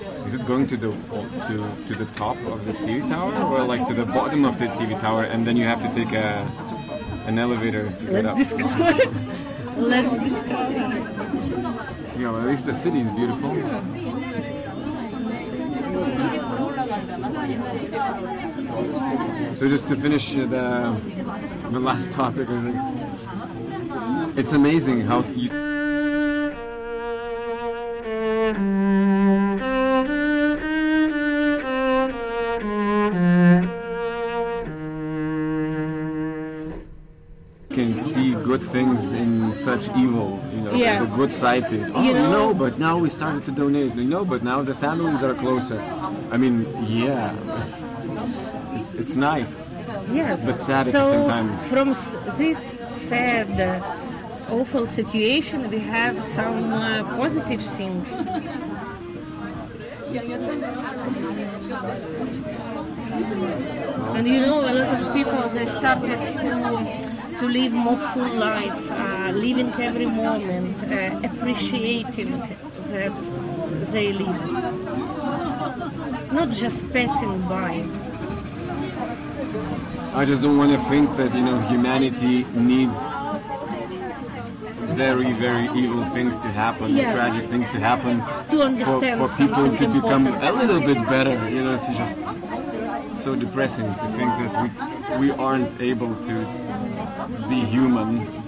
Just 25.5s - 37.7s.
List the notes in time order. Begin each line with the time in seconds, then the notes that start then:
25.50 D4
26.52 A#3
28.03 A3
28.56 G3
29.59 C4
30.05 D4
30.60 D#4
31.10 D4
31.62 C4
32.10 A#3
32.61 G#3
33.12 F3
33.64 A#3
34.66 D#3